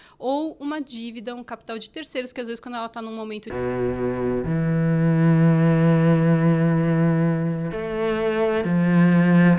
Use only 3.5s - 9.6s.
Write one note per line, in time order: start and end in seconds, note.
3.50 4.44 B2
4.44 7.71 E3
7.71 8.64 A3
8.64 9.58 F3